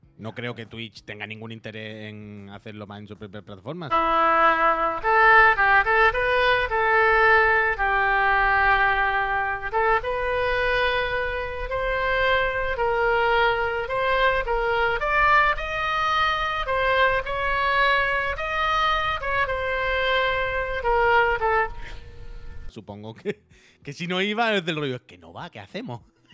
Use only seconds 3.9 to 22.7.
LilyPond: \new Staff \with { instrumentName = "oboe" } { \time 4/4 \tempo 4 = 108 e'2 a'4 g'8 a'8 | b'4 a'2 g'4~ | g'2~ g'8 a'8 b'4~ | b'2 c''2 |
ais'2 c''4 ais'4 | d''4 dis''2 c''4 | cis''2 dis''4. cis''8 | c''2~ c''8 ais'4 a'8 | }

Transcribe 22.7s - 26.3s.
Supongo que, que si no iba es del rollo, es que no va, ¿qué hacemos?